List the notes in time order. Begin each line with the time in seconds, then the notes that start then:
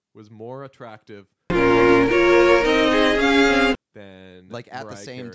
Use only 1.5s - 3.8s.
1.50 A#2 C#4 F4 A#4
2.04 F4 A#4
2.11 A#3 C#5
2.60 C4 D#4 D#5
2.91 G#4
3.15 C#4 F5
3.47 C4